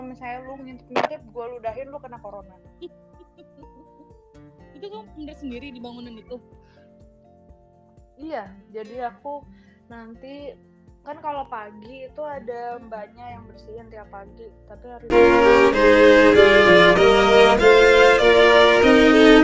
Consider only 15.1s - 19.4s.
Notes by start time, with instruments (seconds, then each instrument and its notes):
15.10 tuba A#3, cello C#4, violin F4 A#4
15.43 violin G4
15.71 tuba G#3, cello D#4, violin G#4 C5
16.34 tuba G3, cello F4, violin D5
16.67 tuba F3
16.95 tuba G3, cello A#3, violin A#4 D#5
17.58 tuba A3, cello F4, violin C5 F5
18.18 tuba A#3, violin A#4 D5
18.82 tuba C4, cello D#4, violin D#5
19.12 violin A4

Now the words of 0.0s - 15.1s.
misalnya lu ngintip-ngintip gue ludahin lu kena corona. Itu kamu bener sendiri di bangunan itu? Iya jadi aku nanti kan kalau pagi itu ada mbaknya yang bersihin tiap pagi tapi hari